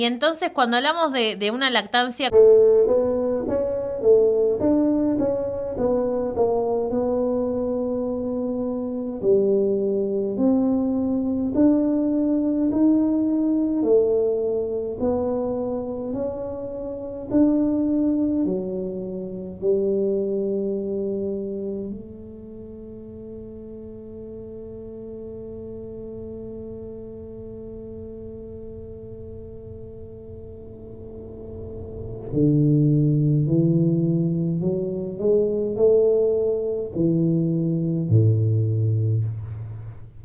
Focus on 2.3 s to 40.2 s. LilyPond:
\new Staff \with { instrumentName = "tuba" } { \time 4/4 \tempo 4 = 52 a8 b8 cis'8 a8 d'8 cis'8 b8 ais8 | b2 g4 c'4 | d'4 dis'4 a4 b4 | cis'4 d'4 fis4 g4~ |
g4 a2.~ | a1~ | a2 d4 e4 | fis8 gis8 a4 e4 a,4 | }